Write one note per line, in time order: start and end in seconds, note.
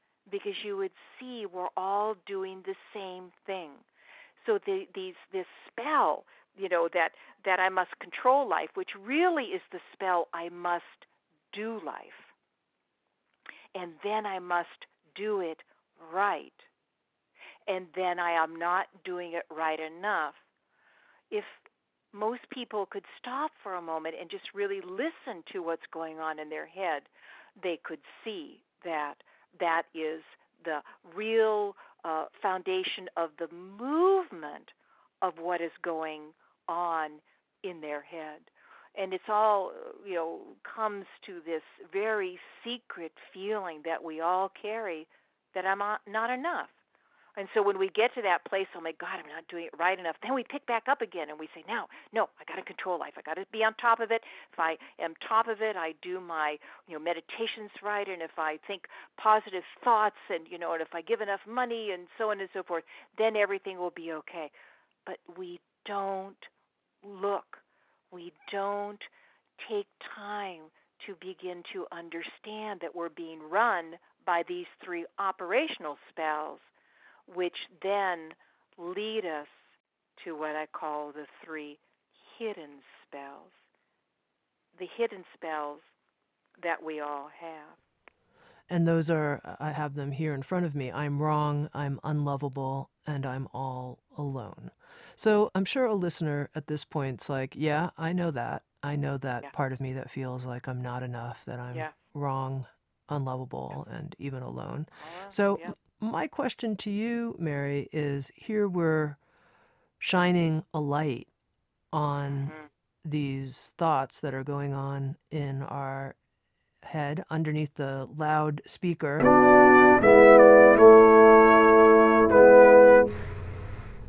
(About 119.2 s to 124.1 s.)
119.20 119.97 B3
119.20 120.01 D4
119.20 120.00 F#4
119.20 120.00 D5
120.00 120.77 G#3
120.00 120.75 B3
120.00 123.08 E4
120.00 120.38 E5
120.38 120.76 D5
120.75 122.29 A3
120.75 122.31 A3
120.75 122.29 C#5
122.29 123.08 G#3
122.29 123.07 B3
122.29 123.06 B4